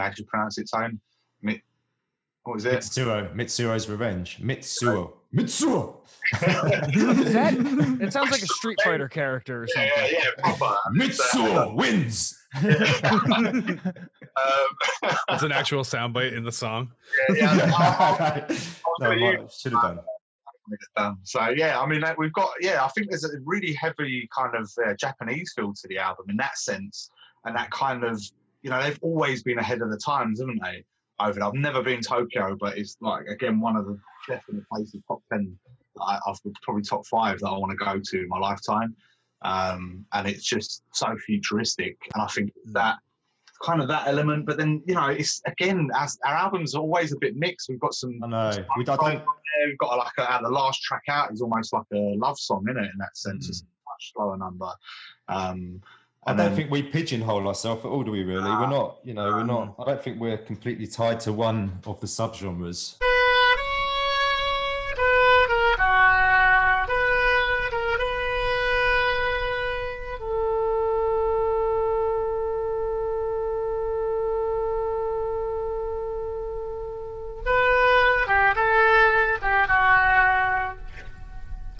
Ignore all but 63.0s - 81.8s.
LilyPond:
\new Staff \with { instrumentName = "oboe" } { \time 4/4 \tempo 4 = 108 b'4 cis''2~ cis''8 b'8~ | b'8 ais'8 fis'2 b'4~ | b'8 ais'8 b'2.~ | b'4 a'2.~ |
a'1~ | a'1~ | a'2 b'4. g'8 | a'4. g'8 fis'2 | }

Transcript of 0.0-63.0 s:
How do you pronounce it, Tone? Mi- What was it? Mitsuo. Mitsuo's Revenge. Mitsuo. Mitsuo. Is that? It sounds like a Street Fighter character or Yeah, something. yeah, yeah, proper. Mitsuo wins. Um, It's an actual soundbite in the song. yeah, yeah, I- I- no, should have done. Um, so yeah, I mean, like, we've got yeah. I think there's a really heavy kind of uh, Japanese feel to the album in that sense, and that kind of you know they've always been ahead of the times, haven't they? Over there. I've never been Tokyo, but it's like again one of the definite places top ten. that I, I've probably top five that I want to go to in my lifetime, um, and it's just so futuristic, and I think that kind of that element. But then you know, it's again as our albums are always a bit mixed. We've got some I know. We, I don't. we've got like a, the last track out is almost like a love song, in it? In that sense, it's a much slower number. Um, I don't then- think we pigeonhole ourselves at all, do we? Really, we're not. You know, we're not. I don't think we're completely tied to one of the subgenres.